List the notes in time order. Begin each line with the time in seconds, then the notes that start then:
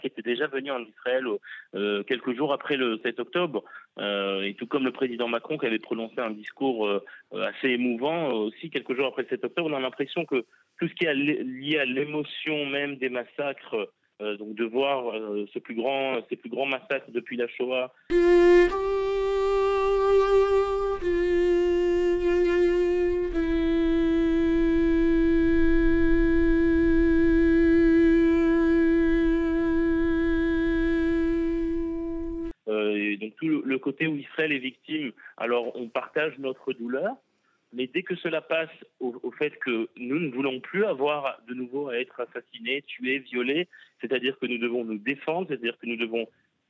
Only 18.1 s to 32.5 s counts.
18.10 F4
18.70 G4
21.01 F4
23.32 E4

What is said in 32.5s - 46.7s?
euh, et donc tout le, côté où Israël est victime, alors on partage notre douleur, mais dès que cela passe au, fait que nous ne voulons plus avoir de nouveau à être assassinés, tués, violés, c'est-à-dire que nous devons nous défendre, c'est-à-dire que nous devons